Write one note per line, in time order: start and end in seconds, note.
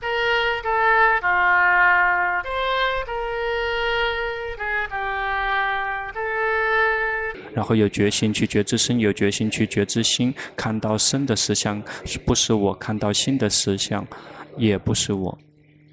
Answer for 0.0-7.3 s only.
0.02 0.63 A#4
0.63 1.21 A4
1.21 2.44 F4
2.44 3.05 C5
3.06 4.57 A#4
4.57 4.88 G#4
4.90 6.12 G4
6.14 7.34 A4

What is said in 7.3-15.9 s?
然后有决心去觉知身，有决心去觉知心，看到身的实相不是我，看到心的实相也不是我。